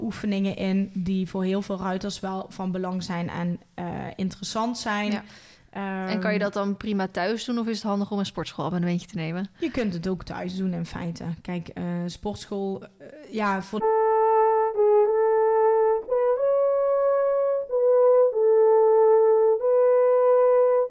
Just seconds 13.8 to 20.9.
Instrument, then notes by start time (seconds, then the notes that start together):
horn
13.80 A4
14.74 G#4
15.06 A4
16.08 B4
16.36 C#5
17.69 B4
18.32 A4
19.59 B4